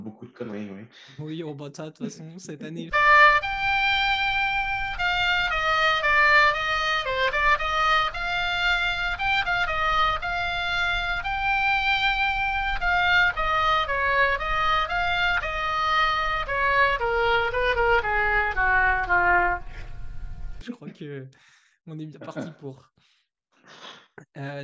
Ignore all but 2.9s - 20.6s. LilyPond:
\new Staff \with { instrumentName = "oboe" } { \time 4/4 \tempo 4 = 115 d''4 g''2. | f''4 dis''4 d''4 dis''4 | c''8 d''8 dis''4 f''2 | g''8 f''8 dis''4 f''2 |
g''2. f''4 | dis''4 cis''4 dis''4 f''4 | dis''2 cis''4 ais'4 | b'8 ais'8 gis'4 fis'4 f'4 | }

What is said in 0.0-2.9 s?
beaucoup de conneries, oui. Oui, on de toute façon, cette année,